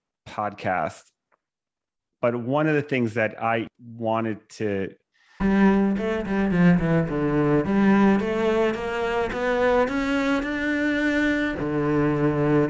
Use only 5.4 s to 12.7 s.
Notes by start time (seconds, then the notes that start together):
5.40 G3
5.97 A3
6.26 G3
6.51 F3
6.79 E3
7.08 D3
7.65 G3
8.20 A3
8.74 A#3
9.32 B3
9.88 C#4
10.42 D4
11.59 D3